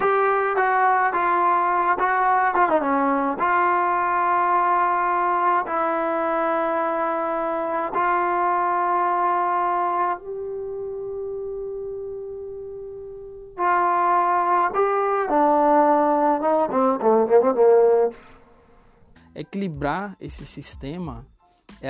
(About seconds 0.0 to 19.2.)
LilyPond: \new Staff \with { instrumentName = "trombone" } { \time 4/4 \tempo 4 = 106 g'4 fis'4 f'4. fis'8~ | fis'8 f'16 dis'16 cis'4 f'2~ | f'2 e'2~ | e'2 f'2~ |
f'2 g'2~ | g'1 | f'2 g'4 d'4~ | d'4 dis'8 c'8 a8 ais16 c'16 ais4 | }